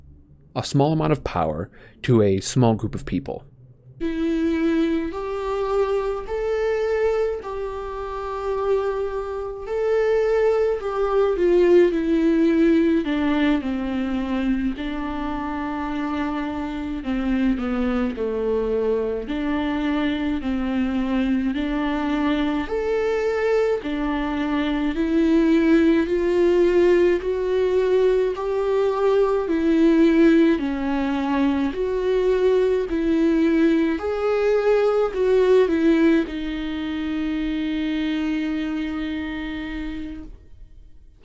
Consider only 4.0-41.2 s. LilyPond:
\new Staff \with { instrumentName = "viola" } { \time 4/4 \tempo 4 = 53 e'4 g'4 a'4 g'4~ | g'4 a'4 g'8 f'8 e'4 | d'8 c'4 d'2 c'8 | b8 a4 d'4 c'4 d'8~ |
d'8 a'4 d'4 e'4 f'8~ | f'8 fis'4 g'4 e'4 cis'8~ | cis'8 fis'4 e'4 gis'4 fis'8 | e'8 dis'2.~ dis'8 | }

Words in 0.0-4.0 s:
a small amount of power to a small group of people.